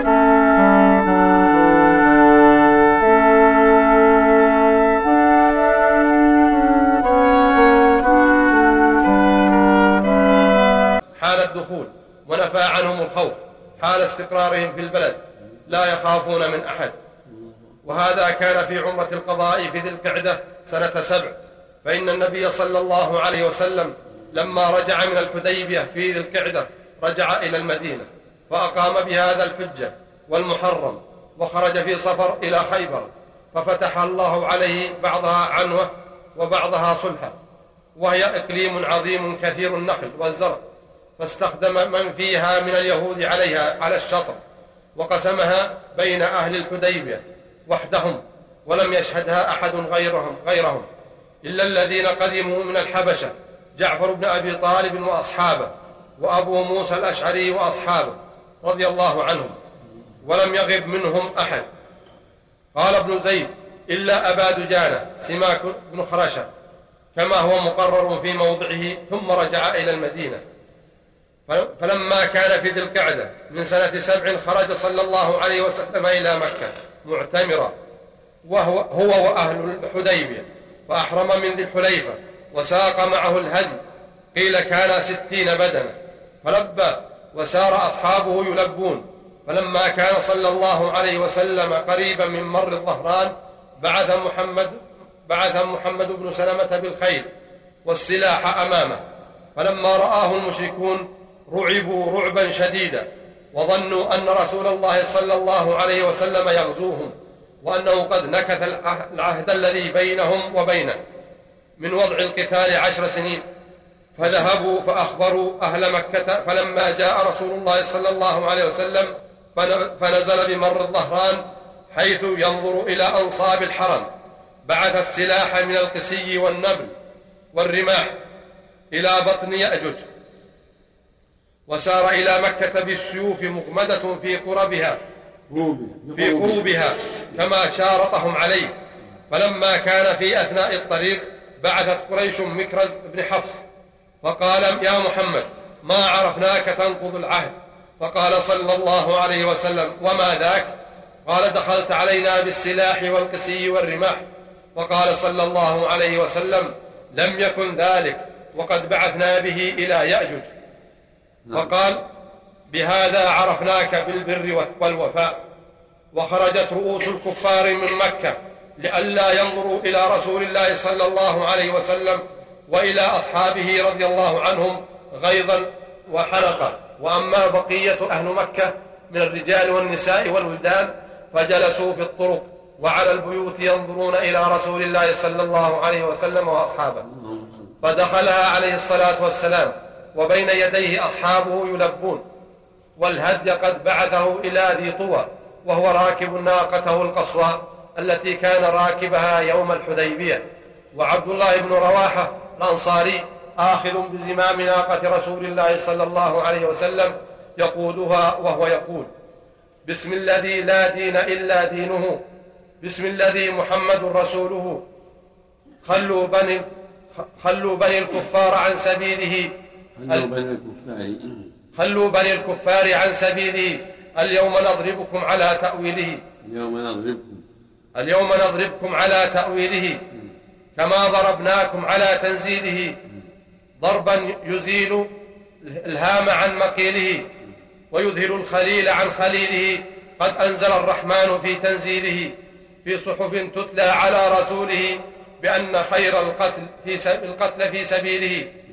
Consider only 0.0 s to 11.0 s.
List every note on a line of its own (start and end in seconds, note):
0.00 0.55 A3
0.00 1.00 C#4
0.00 7.03 A4
0.00 1.02 E5
0.56 1.05 G3
1.03 1.51 F#3
1.03 3.03 D4
1.03 3.00 F#5
1.51 2.01 E3
2.02 3.00 D3
3.00 5.00 A3
3.00 5.04 C#4
3.00 5.00 E5
5.01 7.04 D4
5.01 6.50 D4
5.01 5.51 F#5
5.54 6.03 E5
6.03 10.02 F#5
6.50 7.00 C#4
7.01 7.51 B3
7.01 8.04 C#4
7.01 8.02 C#5
7.55 8.01 A#3
8.01 8.50 B3
8.01 10.02 D4
8.01 9.02 F#4
8.50 9.00 A3
9.03 11.00 G3
9.03 9.50 B4
9.50 10.00 A#4
10.02 10.52 C#4
10.02 11.00 B4
10.02 11.00 E5
10.52 11.00 B3